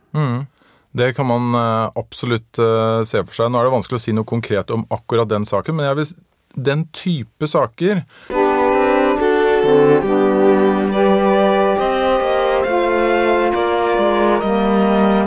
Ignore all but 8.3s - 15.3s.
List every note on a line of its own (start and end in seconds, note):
8.30 8.72 B3
8.30 9.61 D4
8.30 9.17 G4
8.30 9.18 B4
8.72 9.16 C4
9.17 9.63 D4
9.17 10.04 F#4
9.17 10.01 A4
9.62 10.01 D3
9.62 10.05 C4
10.01 11.75 G3
10.01 10.92 B3
10.01 10.91 D4
10.01 10.88 G4
10.91 12.66 G4
10.91 11.78 B4
10.91 11.78 D5
11.78 12.20 C4
11.78 13.52 C5
11.78 12.63 D#5
12.20 12.63 A#3
12.63 13.52 A3
12.63 14.40 F4
12.63 13.50 F5
13.52 13.98 A#3
13.52 15.26 A#4
13.52 14.40 D5
13.98 14.41 G#3
14.40 15.26 G3
14.40 15.26 A#3
14.40 15.26 D#5